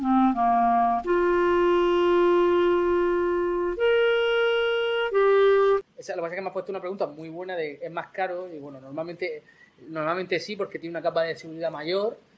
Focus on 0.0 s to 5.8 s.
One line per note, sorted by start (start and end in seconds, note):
0.00 0.33 C4
0.33 1.01 A#3
1.04 3.77 F4
3.77 5.11 A#4
5.11 5.80 G4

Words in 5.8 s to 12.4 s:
Esa, lo que pasa es que me ha puesto una pregunta muy buena de ¿es más caro? Y bueno, normalmente, normalmente sí, porque tiene una capa de seguridad mayor,